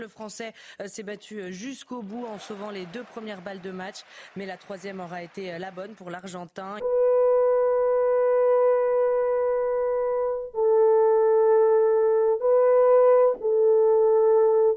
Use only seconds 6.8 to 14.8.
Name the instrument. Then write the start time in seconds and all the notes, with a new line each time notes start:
horn
6.80 B4
10.54 A4
12.40 B4
13.41 A4